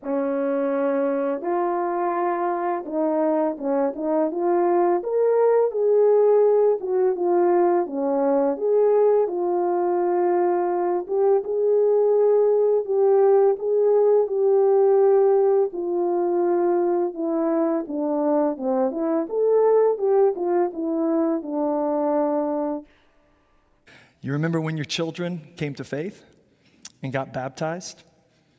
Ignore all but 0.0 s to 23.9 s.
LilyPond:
\new Staff \with { instrumentName = "horn" } { \time 4/4 \tempo 4 = 84 cis'2 f'2 | dis'4 cis'8 dis'8 f'4 ais'4 | gis'4. fis'8 f'4 cis'4 | gis'4 f'2~ f'8 g'8 |
gis'2 g'4 gis'4 | g'2 f'2 | e'4 d'4 c'8 e'8 a'4 | g'8 f'8 e'4 d'2 | }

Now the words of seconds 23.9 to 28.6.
You remember when your children came to faith? And got baptized?